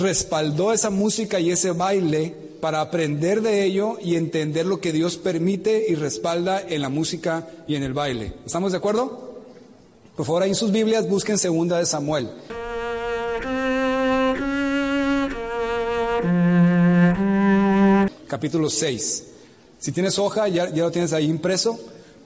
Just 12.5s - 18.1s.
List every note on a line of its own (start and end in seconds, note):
12.50 13.42 A#3
13.43 14.35 C4
14.38 15.30 C#4
15.31 16.22 A#3
16.22 17.14 F3
17.15 18.07 G3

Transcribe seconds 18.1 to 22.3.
capítulo 6. Si tienes hoja, ya, lo tienes ahí impreso.